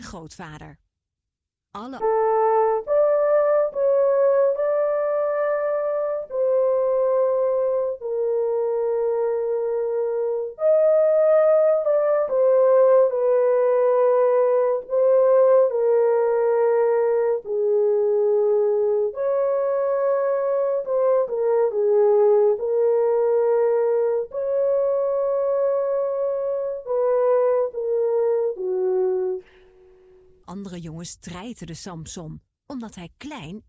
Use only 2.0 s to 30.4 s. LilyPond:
\new Staff \with { instrumentName = "horn" } { \time 4/4 \tempo 4 = 70 a'4 d''4 cis''4 d''4~ | d''4 c''2 ais'4~ | ais'2 dis''4. d''8 | c''4 b'2 c''4 |
ais'2 gis'2 | cis''2 c''8 ais'8 gis'4 | ais'2 cis''2~ | cis''4 b'4 ais'4 fis'4 | }